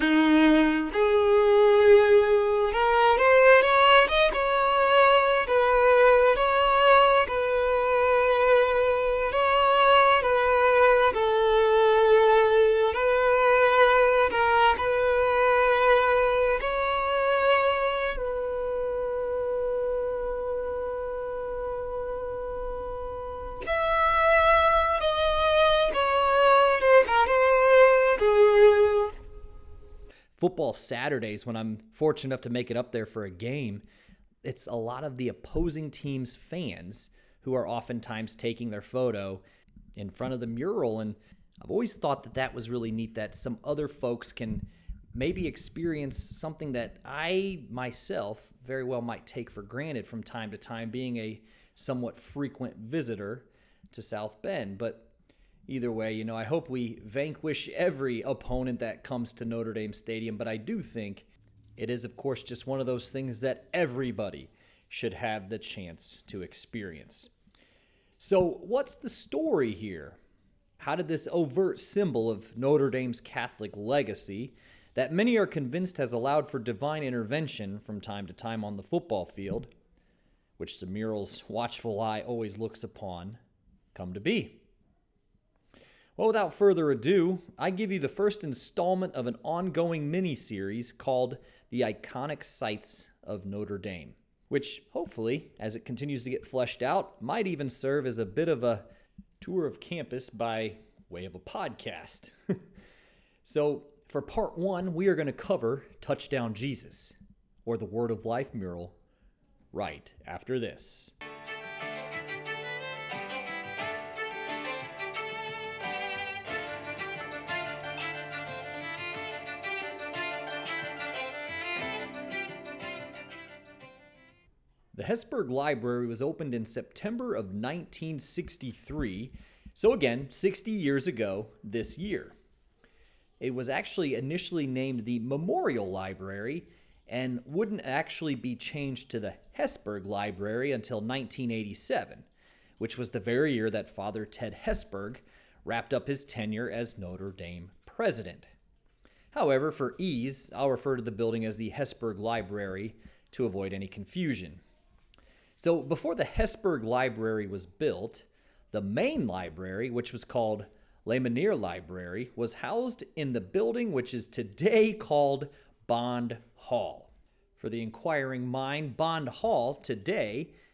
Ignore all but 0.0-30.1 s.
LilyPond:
\new Staff \with { instrumentName = "violin" } { \time 4/4 \tempo 4 = 66 dis'4 gis'2 ais'8 c''8 | cis''8 dis''16 cis''4~ cis''16 b'4 cis''4 | b'2~ b'16 cis''4 b'8.~ | b'16 a'2 b'4. ais'16~ |
ais'16 b'2 cis''4.~ cis''16 | b'1~ | b'2 e''4. dis''8~ | dis''8 cis''4 c''16 ais'16 c''4 gis'4 | }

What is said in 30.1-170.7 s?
football Saturdays when I'm fortunate enough to make it up there for a game it's a lot of the opposing team's fans who are oftentimes taking their photo in front of the mural. And I've always thought that that was really neat that some other folks can maybe experience something that I myself very well might take for granted from time to time, being a somewhat frequent visitor to South Bend. But either way, you know, I hope we vanquish every opponent that comes to Notre Dame Stadium. But I do think it is, of course, just one of those things that everybody should have the chance to experience. So, what's the story here? How did this overt symbol of Notre Dame's Catholic legacy, that many are convinced has allowed for divine intervention from time to time on the football field, which Sammiral's watchful eye always looks upon, come to be? Well, without further ado, I give you the first installment of an ongoing mini series called The Iconic Sites of Notre Dame, which hopefully, as it continues to get fleshed out, might even serve as a bit of a tour of campus by way of a podcast. so, for part one, we are going to cover Touchdown Jesus, or the Word of Life mural, right after this. The Hesburgh Library was opened in September of 1963, so again, 60 years ago this year. It was actually initially named the Memorial Library and wouldn't actually be changed to the Hesburgh Library until 1987, which was the very year that Father Ted Hesburgh wrapped up his tenure as Notre Dame president. However, for ease, I'll refer to the building as the Hesburgh Library to avoid any confusion. So, before the Hesburgh Library was built, the main library, which was called Lemonnier Library, was housed in the building which is today called Bond Hall. For the inquiring mind, Bond Hall today